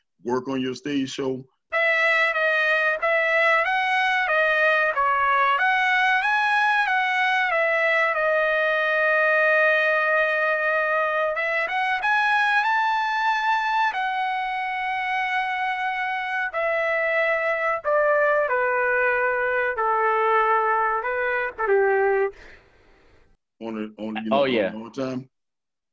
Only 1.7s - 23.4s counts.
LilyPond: \new Staff \with { instrumentName = "trumpet" } { \time 4/4 \tempo 4 = 93 e''4 dis''4 e''4 fis''4 | dis''4 cis''4 fis''4 gis''4 | fis''4 e''4 dis''2~ | dis''2. e''8 fis''8 |
gis''4 a''2 fis''4~ | fis''2. e''4~ | e''4 d''4 b'2 | a'2 b'8. a'16 g'4 | }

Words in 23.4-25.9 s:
on a on you know Oh, yeah. on time?